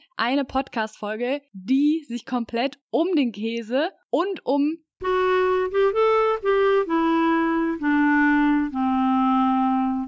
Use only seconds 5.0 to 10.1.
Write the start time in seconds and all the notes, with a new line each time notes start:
5.01 F#4
5.71 G4
5.92 A4
6.42 G4
6.86 E4
7.79 D4
8.70 C4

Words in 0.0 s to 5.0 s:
eine Podcast-Folge, die sich komplett um den Käse und um